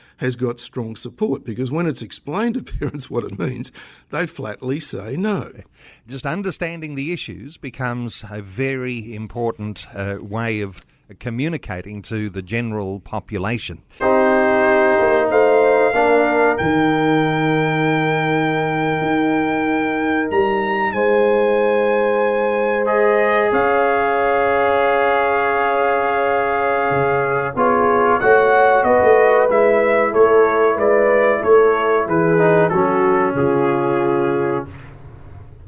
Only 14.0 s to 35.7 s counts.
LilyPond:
<<
  \new Staff \with { instrumentName = "trumpet" } { \time 4/4 \tempo 4 = 93 c''2 f''2 | g''1~ | g''4.~ g''16 ais''4 gis''4~ gis''16~ | gis''4.~ gis''16 dis''4 f''4~ f''16~ |
f''1~ | f''4 cis''4 fis''4 dis''4 | e''4 cis''4 d''4 cis''4 | b'4 a'4 gis'2 | }
  \new Staff \with { instrumentName = "horn" } { \time 4/4 g'2 c''4 ais'4~ | ais'1~ | ais'2~ ais'8. c''4~ c''16~ | c''2~ c''8. cis''4~ cis''16~ |
cis''1~ | cis''4 gis'4 cis''4 b'4~ | b'4 a'4 b'4 a'4 | gis'4 fis'4 f'2 | }
  \new Staff \with { instrumentName = "trombone" } { \time 4/4 dis'2. d'4 | dis'1~ | dis'1~ | dis'4.~ dis'16 gis'2~ gis'16~ |
gis'1~ | gis'4 f'4 fis'2 | e'1~ | e'8 dis'8 cis'2. | }
  \new Staff \with { instrumentName = "tuba" } { \time 4/4 c'4. ais8 a4 ais4 | dis2.~ dis8. dis'16~ | dis'4.~ dis'16 g4 gis4~ gis16~ | gis2~ gis8. cis'4~ cis'16~ |
cis'1 | cis4 b4 a4 b16 a8. | gis4 a4 gis4 a4 | e4 fis4 cis2 | }
>>